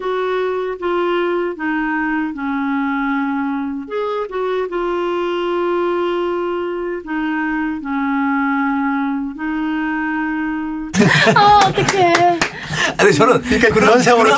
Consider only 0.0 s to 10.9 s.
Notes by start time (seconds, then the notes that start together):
0.00 F#4
0.79 F4
1.56 D#4
2.33 C#4
3.87 G#4
4.29 F#4
4.68 F4
7.03 D#4
7.81 C#4
9.35 D#4